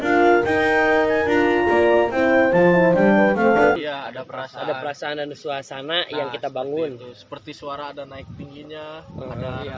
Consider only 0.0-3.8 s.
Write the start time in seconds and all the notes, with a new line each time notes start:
0.00 D4 F4 A#4 F5
0.44 D#4 G5
1.08 G#5
1.25 D4 F4 A#5
1.68 A#3 D5
2.10 C4 E4 C5 G5
2.52 F3 F4 A5
2.72 E4
2.93 G3 D4 G5
3.15 B4
3.35 A3 C4 A4 F5
3.54 B3 D4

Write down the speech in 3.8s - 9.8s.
Iya, ada perasaan. Ada perasaan dan suasana yang Nah, kita seperti bangun. itu. Seperti suara ada naik tingginya, Hmm, ada iya.